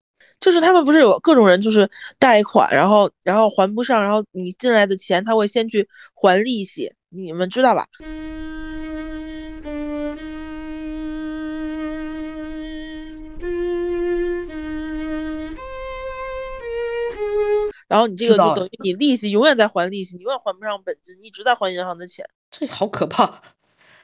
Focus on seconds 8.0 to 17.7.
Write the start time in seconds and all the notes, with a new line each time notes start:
8.00 D#4
9.64 D4
10.16 D#4
13.41 F4
14.48 D#4
15.56 C5
16.60 A#4
17.15 G#4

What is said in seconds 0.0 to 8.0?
就是他们不是有各种人，就是贷款，然后然后还不上，然后你进来的钱他会先去还利息，你们知道吧？